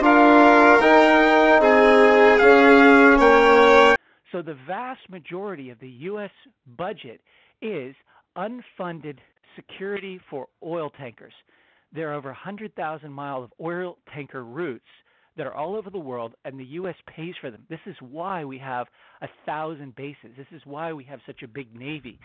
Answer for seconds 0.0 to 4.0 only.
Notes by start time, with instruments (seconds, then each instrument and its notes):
0.00 bassoon D4, trombone F4, violin A#4, trumpet F5
0.80 bassoon D#4, trombone D#4, trumpet G5
1.59 bassoon C4, violin G#4, trumpet G#5
2.38 trombone C#4, bassoon C#4, trumpet F5
3.18 bassoon A#3, violin C#5, trumpet G5